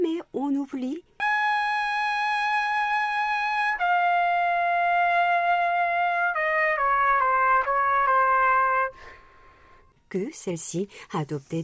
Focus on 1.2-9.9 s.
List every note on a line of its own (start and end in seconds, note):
1.20 3.77 G#5
3.79 6.35 F5
6.35 6.77 D#5
6.77 7.20 C#5
7.20 7.63 C5
7.65 8.06 C#5
8.06 8.92 C5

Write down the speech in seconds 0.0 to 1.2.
mais on oublie